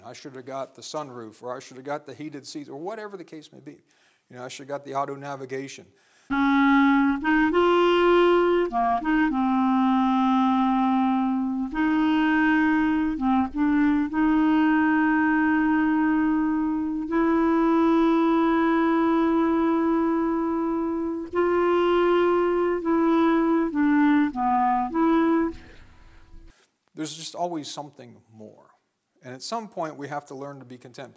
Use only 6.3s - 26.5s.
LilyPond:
\new Staff \with { instrumentName = "clarinet" } { \time 4/4 \tempo 4 = 100 cis'4. dis'8 f'2 | ais8 dis'8 c'2.~ | c'4 dis'2~ dis'8 c'8 | d'4 dis'2.~ |
dis'2 e'2~ | e'1~ | e'4 f'2~ f'8 e'8~ | e'4 d'4 b4 e'4 | }